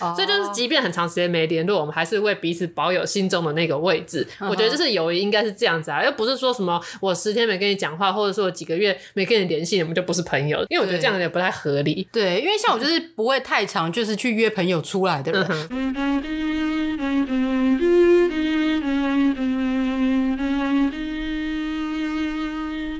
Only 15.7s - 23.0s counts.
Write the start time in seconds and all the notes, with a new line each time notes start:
15.70 C4
15.94 C#4
16.23 D#4
16.98 C#4
17.27 C4
17.79 F4
18.29 D#4
18.81 C#4
19.35 C4
20.37 C#4
20.92 D#4